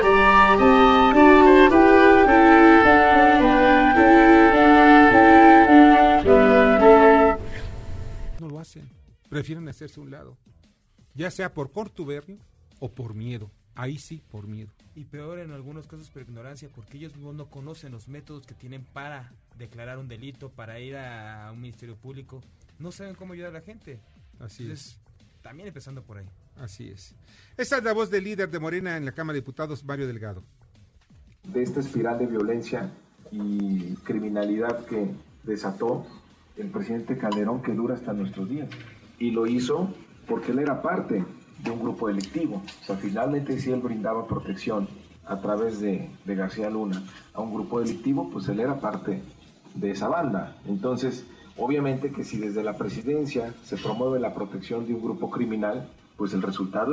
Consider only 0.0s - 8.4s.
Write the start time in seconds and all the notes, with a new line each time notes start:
0.00 G3 G4 D5 A#5
0.57 C4 D#5 A5
1.12 D4 F#4 D5
1.45 C5
1.70 E4 G4 B4 G5
2.24 C#4 E4 A4
2.84 D4 F#5
3.12 C#4
3.39 B3 B4 G5
3.95 C#4 E4 A4
4.51 D4 F#5
5.10 C#4 E4 G5
5.64 D4 F#5
6.23 G3 B3 B4 E5
6.77 A3 C#4 A4